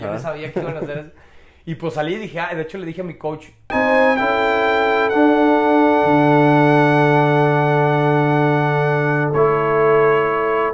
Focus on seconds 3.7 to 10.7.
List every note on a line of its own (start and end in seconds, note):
3.70 4.20 C4
3.70 4.17 D#4
3.70 4.18 C5
3.70 4.17 G#5
4.17 5.12 C#4
4.17 5.12 E4
4.17 10.74 A4
4.17 5.09 G5
5.09 9.34 D4
5.09 6.03 D4
5.09 9.31 F#5
6.03 9.32 D3
9.33 10.74 A3
9.33 10.74 E4
9.33 10.74 C#5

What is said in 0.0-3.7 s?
Yo no sabía qué iban a hacer. Y pues salí y dije, ah, de hecho le dije a mi coach.